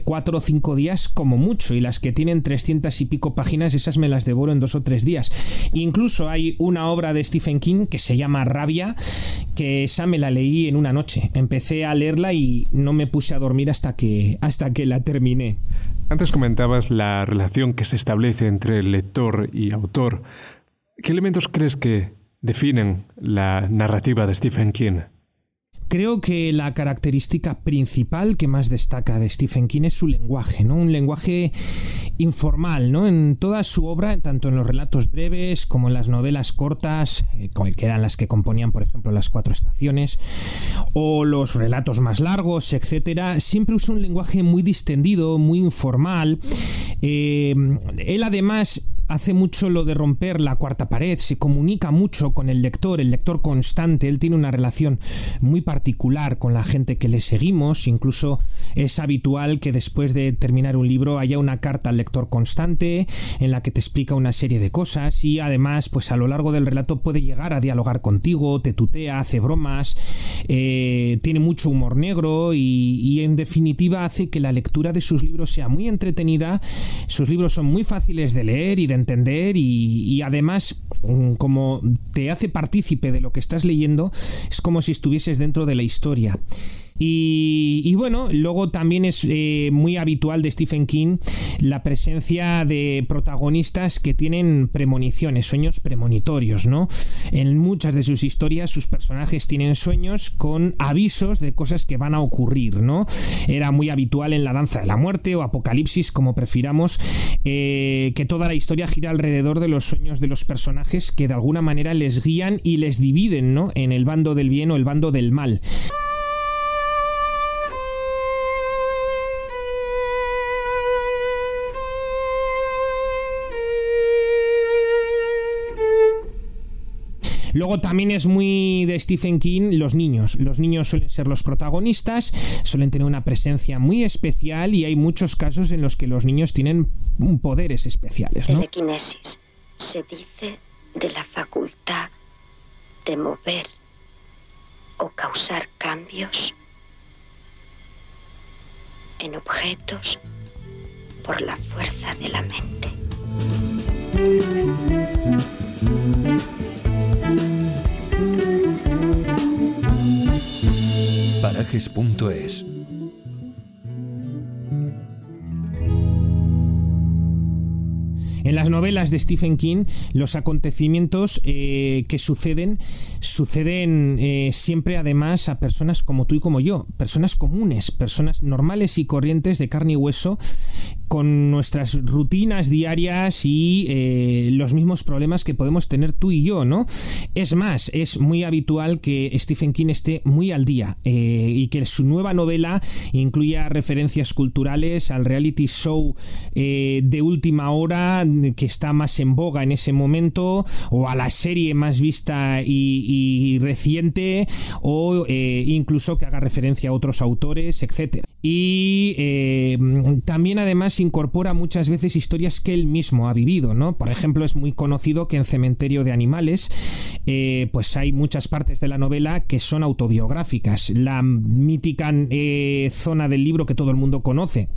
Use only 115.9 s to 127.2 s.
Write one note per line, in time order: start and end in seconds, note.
115.90 117.69 D5
117.70 119.49 C5
119.49 121.72 B4
121.73 123.50 C5
123.50 125.74 A#4
125.76 126.21 A4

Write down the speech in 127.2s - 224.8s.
Luego también es muy de Stephen King los niños. Los niños suelen ser los protagonistas, suelen tener una presencia muy especial y hay muchos casos en los que los niños tienen poderes especiales. ¿no? Telequinesis se dice de la facultad de mover o causar cambios en objetos por la fuerza de la mente. En las novelas de Stephen King, los acontecimientos eh, que suceden, suceden eh, siempre además a personas como tú y como yo, personas comunes, personas normales y corrientes de carne y hueso con nuestras rutinas diarias y eh, los mismos problemas que podemos tener tú y yo, ¿no? Es más, es muy habitual que Stephen King esté muy al día eh, y que su nueva novela incluya referencias culturales al reality show eh, de última hora que está más en boga en ese momento o a la serie más vista y, reciente o incluso que haga referencia a otros autores, etc. Y también además incorpora muchas veces historias que él mismo ha vivido, ¿no? Por ejemplo, es muy conocido que en Cementerio de Animales, eh, pues hay muchas partes de la novela que son autobiográficas. La mítica eh, zona del libro que todo el mundo conoce,